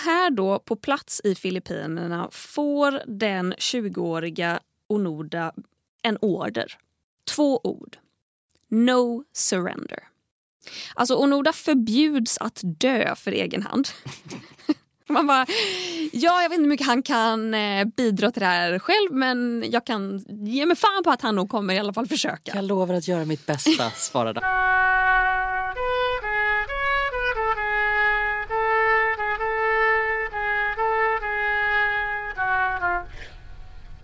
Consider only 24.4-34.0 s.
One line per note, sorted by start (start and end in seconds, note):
24.40 25.75 F#4
25.75 26.21 B4
26.22 26.67 G#4
26.67 27.11 C#5
27.11 27.34 B4
27.35 27.55 A4
27.55 28.46 G#4
28.49 29.17 A4
29.17 29.38 G#4
29.38 30.29 A4
30.31 30.76 G#4
30.76 31.20 A4
31.20 32.34 G#4
32.36 32.80 F#4
32.80 33.03 F4